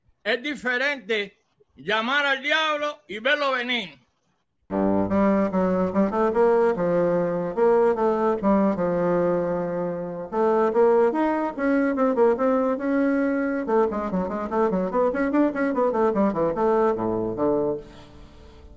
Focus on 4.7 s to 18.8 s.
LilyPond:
\new Staff \with { instrumentName = "bassoon" } { \time 4/4 \tempo 4 = 147 g,4 g4 fis4 g8 a8 | ais4 f2 ais4 | a4 g4 f2~ | f4.~ f16 a4 ais4 dis'16~ |
dis'8. cis'4 c'8 ais8 c'4 cis'16~ | cis'2 a8 gis8 fis8 gis8 | a8 fis8 b8 cis'8 d'8 cis'8 b8 a8 | g8 e8 a4 a,4 d4 | }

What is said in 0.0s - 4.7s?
es diferente llamar al diablo y verlo venir.